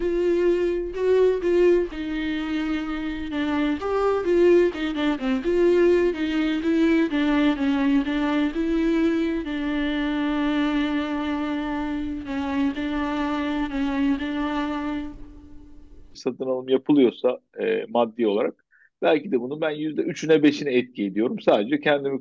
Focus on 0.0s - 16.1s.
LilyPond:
\new Staff \with { instrumentName = "viola" } { \time 4/4 \tempo 4 = 127 f'2 fis'4 f'4 | dis'2. d'4 | g'4 f'4 dis'8 d'8 c'8 f'8~ | f'4 dis'4 e'4 d'4 |
cis'4 d'4 e'2 | d'1~ | d'2 cis'4 d'4~ | d'4 cis'4 d'2 | }